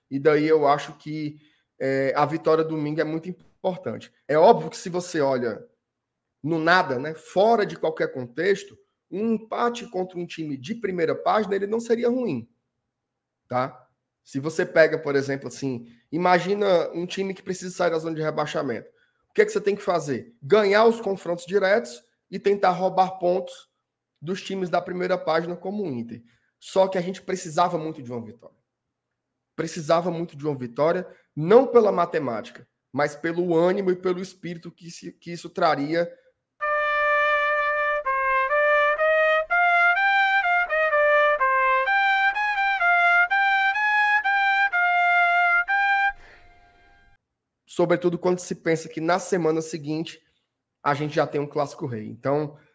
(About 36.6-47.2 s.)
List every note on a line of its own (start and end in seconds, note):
36.60 38.03 D5
38.05 38.49 C5
38.49 38.96 D5
38.97 39.45 D#5
39.49 39.95 F5
39.95 40.42 G5
40.42 40.66 F5
40.68 40.90 D#5
40.90 41.38 D5
41.39 41.86 C5
41.86 42.33 G5
42.34 42.56 G#5
42.56 42.79 G5
42.79 43.27 F5
43.30 43.73 G5
43.73 44.21 G#5
44.23 44.71 G5
44.71 45.67 F5
45.67 46.15 G5